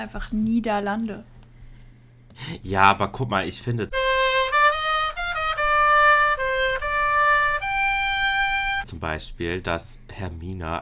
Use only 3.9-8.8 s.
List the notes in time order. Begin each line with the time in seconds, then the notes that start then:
3.92 C5
4.51 D5
4.71 D#5
5.16 F5
5.34 D#5
5.56 D5
6.37 C5
6.81 D5
7.61 G5